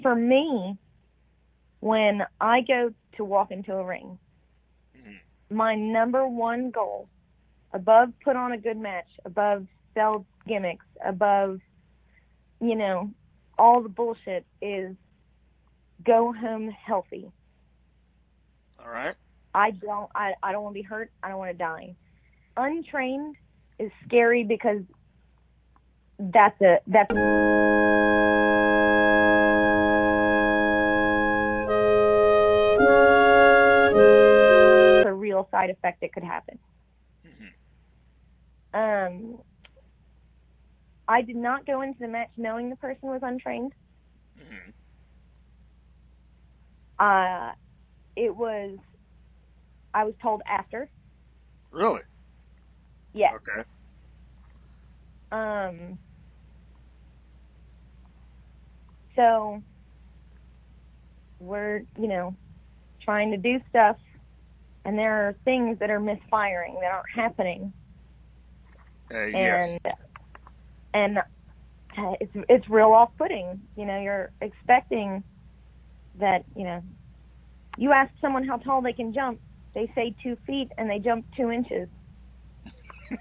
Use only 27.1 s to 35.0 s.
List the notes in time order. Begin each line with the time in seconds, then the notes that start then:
27.10 G#3 D#4 C5 G#5
31.65 G#4 D#5
32.77 C#4 F5
32.84 C#5
33.91 G#3 C5 D#5
34.48 F#4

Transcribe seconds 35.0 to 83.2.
a real side effect that could happen. Um I did not go into the match knowing the person was untrained. Mhm. Uh it was I was told after. Really? Yes. Okay. Um, so we're, you know, trying to do stuff, and there are things that are misfiring that aren't happening, Uh, yes. and and uh, it's it's real off-putting. You know, you're expecting that, you know, you ask someone how tall they can jump, they say two feet, and they jump two inches.